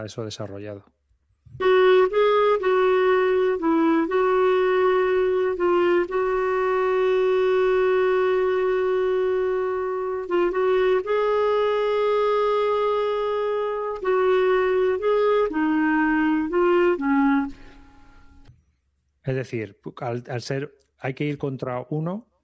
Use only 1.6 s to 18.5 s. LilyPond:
\new Staff \with { instrumentName = "clarinet" } { \time 4/4 \tempo 4 = 121 fis'4 gis'4 fis'2 | e'4 fis'2. | f'4 fis'2.~ | fis'1~ |
fis'4. f'8 fis'4 gis'4~ | gis'1~ | gis'4 fis'2 gis'4 | dis'2 f'4 cis'4 | }